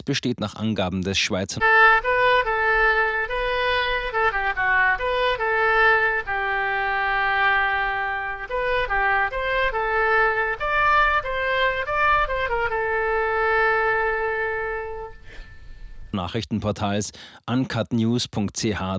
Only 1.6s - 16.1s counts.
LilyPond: \new Staff \with { instrumentName = "oboe" } { \time 4/4 \tempo 4 = 142 a'4 b'4 a'2 | b'2 a'8 g'8 fis'4 | b'4 a'2 g'4~ | g'1~ |
g'16 b'4 g'4 c''4 a'8.~ | a'4~ a'16 d''4. c''4~ c''16~ | c''16 d''4 c''8 ais'8 a'4.~ a'16~ | a'1 | }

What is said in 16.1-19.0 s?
Nachrichtenportals uncutnews.ch